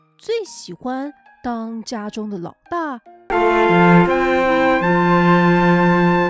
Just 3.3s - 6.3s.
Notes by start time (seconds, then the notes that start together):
3.30 A3 F4 A4 F5
3.69 F3
4.06 C4 C5 G5
4.44 E4
4.80 F3 F4 A5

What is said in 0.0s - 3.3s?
最喜欢。当家中的老大，